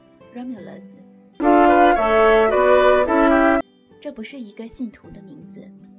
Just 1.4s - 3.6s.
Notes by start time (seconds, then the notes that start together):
1.40 D4 F4 A4 F5
1.68 B4
1.94 A3 A4 C#5 E5
2.48 F#4 B4 D5
2.54 B3
3.05 C#4 E4 A4 E5
3.29 G4